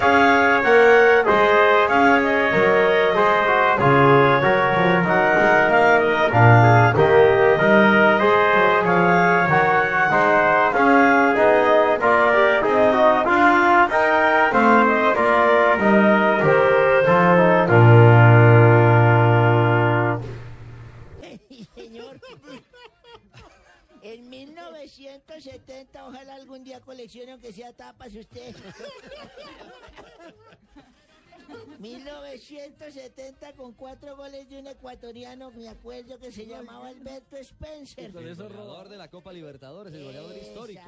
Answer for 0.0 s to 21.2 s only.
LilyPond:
<<
  \new Staff \with { instrumentName = "clarinet" } { \time 4/4 \tempo 4 = 95 f''4 fis''4 dis''4 f''8 dis''8~ | dis''2 cis''2 | fis''4 f''8 dis''8 f''4 dis''4~ | dis''2 f''4 fis''4~ |
fis''4 f''4 dis''4 d''4 | dis''4 f''4 g''4 f''8 dis''8 | d''4 dis''4 c''2 | ais'1 | }
  \new Staff \with { instrumentName = "trumpet" } { \time 4/4 cis''2 c''4 cis''4~ | cis''4 c''4 gis'4 ais'4~ | ais'2~ ais'8 gis'8 g'4 | ais'4 c''4 cis''2 |
c''4 gis'2 ais'4 | dis'4 f'4 ais'4 c''4 | ais'2. a'4 | f'1 | }
  \new Staff \with { instrumentName = "trombone" } { \time 4/4 gis'4 ais'4 gis'2 | ais'4 gis'8 fis'8 f'4 fis'4 | dis'2 d'4 ais4 | dis'4 gis'2 fis'4 |
dis'4 cis'4 dis'4 f'8 g'8 | gis'8 fis'8 f'4 dis'4 c'4 | f'4 dis'4 g'4 f'8 dis'8 | d'1 | }
  \new Staff \with { instrumentName = "double bass" } { \time 4/4 cis'4 ais4 gis4 cis'4 | fis4 gis4 cis4 fis8 f8 | fis8 gis8 ais4 ais,4 dis4 | g4 gis8 fis8 f4 dis4 |
gis4 cis'4 b4 ais4 | c'4 d'4 dis'4 a4 | ais4 g4 dis4 f4 | ais,1 | }
>>